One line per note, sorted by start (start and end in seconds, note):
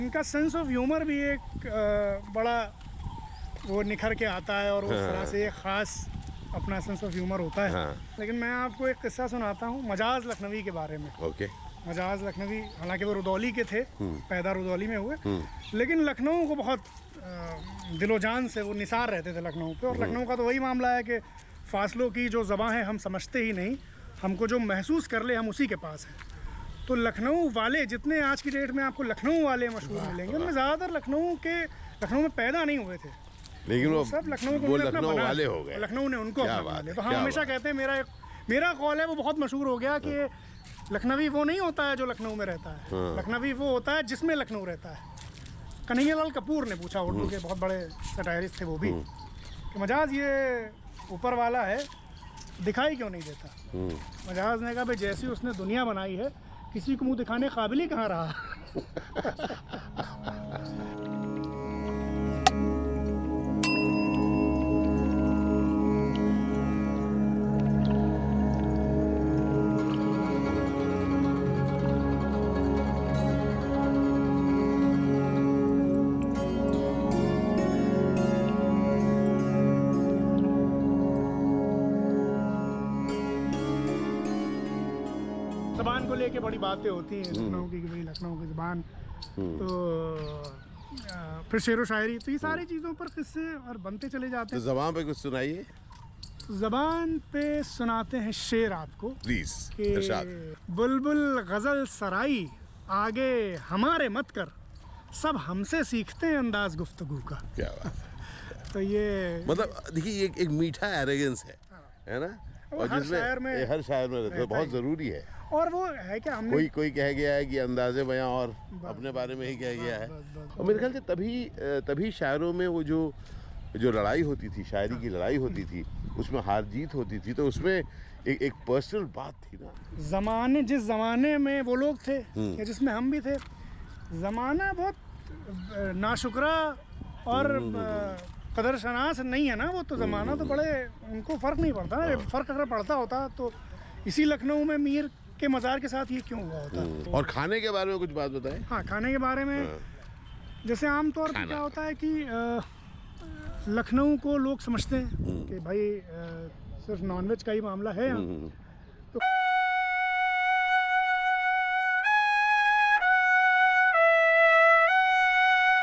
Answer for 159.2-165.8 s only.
159.20 162.03 F#5
162.03 162.98 G#5
163.01 163.93 F#5
163.93 164.88 E5
164.88 165.82 F#5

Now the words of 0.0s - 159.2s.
इनका सेंस ऑफ़ ह्यूमर भी एक बड़ा वो निखर के आता है और उस हाँ। तरह से एक ख़ास अपना सेंस ऑफ़ ह्यूमर होता है। हाँ। लेकिन मैं आपको एक किस्सा सुनाता हूँ मजाज लखनवी के बारे में। ओके। मजाज लखनवी हालाँकि वो रुदौली के थे हम्म। पैदा रुदौली में हुए। लेकिन लखनऊ को बहुत दिलोजान से वो निसार रहते थे लखनऊ पे। और हम्म। लखनऊ का तो वही मामला है कि फासलों की जो ज़बाँ है हम समझते ही नहीं। हमको जो महसूस कर ले हम उसी के पास हैं। तो लखनऊ वाले जितने आज की डेट में आपको लखनऊ वाले मशहूर मिलेंगे उनमें ज़्यादातर लखनऊ के लखनऊ में पैदा नहीं हुए थे। लेकिन वो सब लखनऊ को वो लखनऊ वाले हो गए। लखनऊ ने उनको क्या बात है, तो हम हमेशा कहते हैं मेरा एक मेरा कॉल है वो बहुत मशहूर हो गया कि लखनवी वो नहीं होता है जो लखनऊ में रहता है। हाँ। लखनवी वो होता है जिसमें लखनऊ रहता है। कन्हैयालाल कपूर ने पूछा उर्दू के बहुत बड़े सटायरिस्ट थे वो भी कि मजाज ये ऊपर वाला है दिखाई क्यों नहीं देता? हम्म। मजाज ने कहा भाई जैसी उसने दुनिया बनाई है किसी को मुँह दिखाने काबिल ही कहाँ रहा? बातें होती हैं लखनऊ की कि भाई लखनऊ की जबान। तो अ, फिर शेर व शायरी। तो ये सारी चीज़ों पर किस्से और बनते चले जाते तो हैं। जबान पे कुछ सुनाइए। जबान पे सुनाते हैं शेर आपको प्लीज़ बुलबुल गज़ल सराई आगे हमारे मत कर। सब हमसे सीखते हैं अंदाज गुफ्तगू का। क्या बात है। तो ये मतलब देखिए ये एक, एक मीठा एरोगेंस है। है ना? वो हर शायर में हर शायर में रहता है बहुत ज़रूरी है। और वो है क्या हमने कोई कोई कह गया है कि अंदाजे बयां और अपने बारे में ही कह गया है। और मेरे ख्याल से तभी तभी शायरों में वो जो जो लड़ाई होती थी शायरी की लड़ाई होती थी उसमें हार जीत होती थी तो उसमें एक एक पर्सनल बात थी ना। ज़माने जिस ज़माने में वो लोग थे हम्म। या जिसमें हम भी थे ज़माना बहुत नाशुक्रा और हम्म, अ, कदर शनास नहीं है ना वो तो ज़माना तो बड़े उनको फ़र्क नहीं पड़ता। हाँ। ना फ़र्क अगर पड़ता होता तो इसी लखनऊ में मीर के मज़ार के साथ ये क्यों हुआ होता? हम्म। और खाने के बारे में कुछ बात बताएँ? हाँ खाने के बारे में हाँ। जैसे आम तौर पर क्या होता है कि लखनऊ को लोग समझते हैं हम्म। कि भाई सिर्फ़ नॉनवेज का ही मामला है यहाँ। हम्म, तो